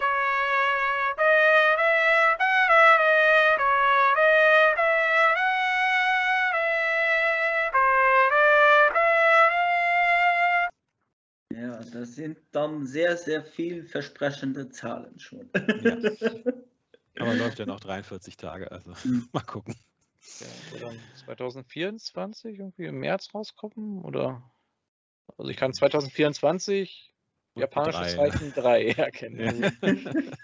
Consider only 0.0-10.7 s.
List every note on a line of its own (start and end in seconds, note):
0.00 1.17 C#5
1.17 1.77 D#5
1.77 2.36 E5
2.39 2.68 F#5
2.68 2.98 E5
2.98 3.57 D#5
3.58 4.15 C#5
4.15 4.74 D#5
4.76 5.35 E5
5.35 6.52 F#5
6.52 7.71 E5
7.73 8.30 C5
8.30 8.89 D5
8.94 9.49 E5
9.49 10.68 F5